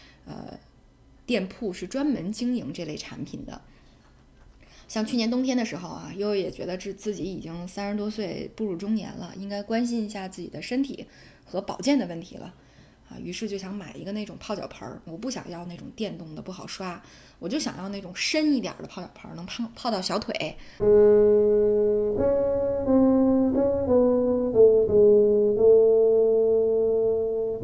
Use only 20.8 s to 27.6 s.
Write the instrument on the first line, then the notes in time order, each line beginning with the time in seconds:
tuba
20.80 G#3
22.17 C#4
22.85 C4
23.54 C#4
23.87 B3
24.53 A3
24.88 G#3
25.56 A3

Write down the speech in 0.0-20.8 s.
呃店铺是专门经营这类产品的。像去年冬天的时候啊，悠悠也觉得自自己已经三十多岁，步入中年了，应该关心一下自己的身体和保健的问题了。啊，于是就想买一个那种泡脚盆儿，我不想要那种电动的不好刷，我就想要那种深一点的泡脚盆儿，能泡泡到小腿，